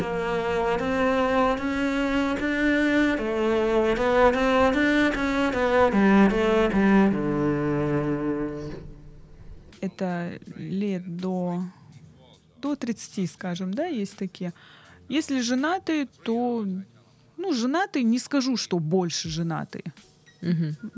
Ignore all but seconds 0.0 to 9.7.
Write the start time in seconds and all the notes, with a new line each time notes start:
0.00 A#3
0.79 C4
1.58 C#4
2.39 D4
3.18 A3
3.97 B3
4.33 C4
4.73 D4
5.15 C#4
5.53 B3
5.92 G3
6.30 A3
6.72 G3
7.11 D3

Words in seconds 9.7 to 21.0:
Это лет до, до 30, скажем, да, есть такие. Если женатые, то, ну, женатые, не скажу, что больше женатые. Мгм.